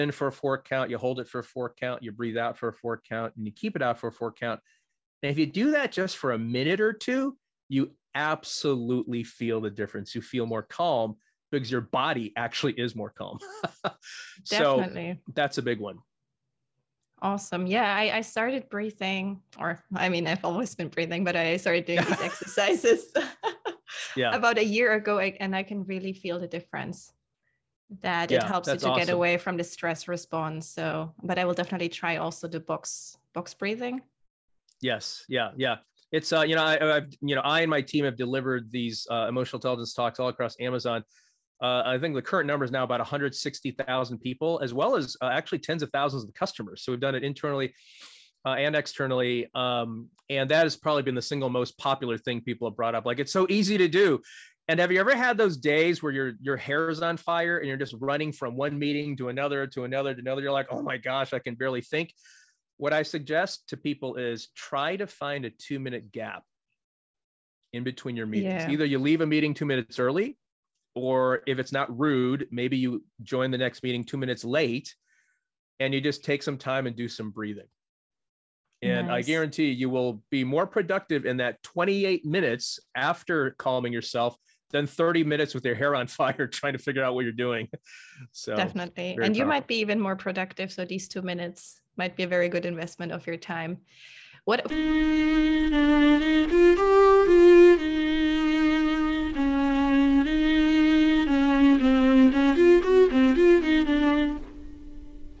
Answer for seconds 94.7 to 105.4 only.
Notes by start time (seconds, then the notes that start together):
94.70 D#4
95.71 D4
96.20 D#4
96.50 F4
96.76 G4
97.27 F4
97.77 D#4
99.35 C#4
100.25 D#4
101.26 C#4
101.79 C4
102.32 C#4
102.56 F4
102.83 F#4
103.11 C4
103.36 F4
103.62 D#4
103.85 D4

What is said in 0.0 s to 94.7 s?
in for a four count, you hold it for a four count, you breathe out for a four count, and you keep it out for a four count. And if you do that just for a minute or two, you absolutely feel the difference. You feel more calm because your body actually is more calm. so that's a big one. Awesome. Yeah, I, I started breathing, or I mean, I've always been breathing, but I started doing these exercises yeah. about a year ago, and I can really feel the difference that yeah, it helps you to awesome. get away from the stress response. So, but I will definitely try also the box box breathing. Yes. Yeah. Yeah. It's uh, you know, I, have you know, I and my team have delivered these uh, emotional intelligence talks all across Amazon. Uh, I think the current number is now about 160,000 people, as well as uh, actually tens of thousands of customers. So we've done it internally uh, and externally. Um, and that has probably been the single most popular thing people have brought up. Like it's so easy to do. And have you ever had those days where your your hair is on fire and you're just running from one meeting to another to another to another? You're like, oh my gosh, I can barely think. What I suggest to people is try to find a two minute gap in between your meetings. Yeah. Either you leave a meeting two minutes early or if it's not rude, maybe you join the next meeting two minutes late and you just take some time and do some breathing. And nice. I guarantee you will be more productive in that 28 minutes after calming yourself than 30 minutes with your hair on fire trying to figure out what you're doing. So definitely. And you might be even more productive. So these two minutes might be a very good investment of your time. What